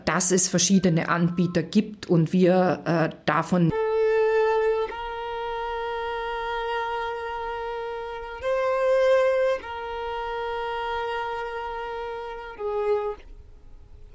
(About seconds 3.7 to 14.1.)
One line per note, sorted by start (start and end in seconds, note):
3.70 4.88 A4
4.89 8.41 A#4
8.41 9.59 C5
9.62 12.56 A#4
12.56 13.15 G#4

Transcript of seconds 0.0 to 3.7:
dass es verschiedene Anbieter gibt und wir äh, davon